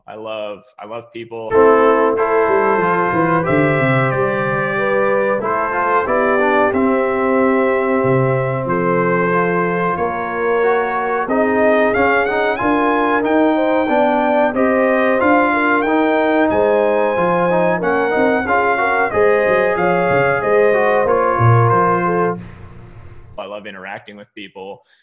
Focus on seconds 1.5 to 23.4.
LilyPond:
<<
  \new Staff \with { instrumentName = "trumpet" } { \time 4/4 \tempo 4 = 92 a'4 c''2 e''4 | d''2 c''4 d''4 | e''2. c''4~ | c''4 cis''2 dis''4 |
f''8 fis''8 gis''4 g''2 | dis''4 f''4 g''4 gis''4~ | gis''4 fis''4 f''4 dis''4 | f''4 dis''4 cis''4 c''4 | }
  \new Staff \with { instrumentName = "horn" } { \time 4/4 e'4 a'4. b'8 c''4~ | c''4 b'4 a'4 g'4~ | g'2. a'4~ | a'4 ais'2 gis'4~ |
gis'4 ais'4. c''8 d''4 | c''4. ais'4. c''4~ | c''4 ais'4 gis'8 ais'8 c''4 | cis''4 c''4. ais'4 a'8 | }
  \new Staff \with { instrumentName = "trombone" } { \time 4/4 c'4 e'4 f'4 g'4~ | g'2 e'8 f'8 e'8 d'8 | c'1 | f'2 fis'4 dis'4 |
cis'8 dis'8 f'4 dis'4 d'4 | g'4 f'4 dis'2 | f'8 dis'8 cis'8 dis'8 f'8 fis'8 gis'4~ | gis'4. fis'8 f'2 | }
  \new Staff \with { instrumentName = "tuba" } { \time 4/4 a4. g8 f8 e8 d8 c8 | g2 a4 b4 | c'2 c4 f4~ | f4 ais2 c'4 |
cis'4 d'4 dis'4 b4 | c'4 d'4 dis'4 gis4 | f4 ais8 c'8 cis'4 gis8 fis8 | f8 cis8 gis4 ais8 ais,8 f4 | }
>>